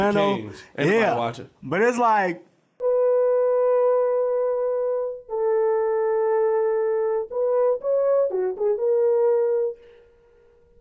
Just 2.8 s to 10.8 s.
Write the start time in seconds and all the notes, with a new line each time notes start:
2.80 B4
5.28 A4
7.30 B4
7.81 C#5
8.30 F#4
8.56 G#4
8.77 A#4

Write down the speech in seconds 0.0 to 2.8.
the Sacramento, Kings. Ain't nobody yeah. But it's like,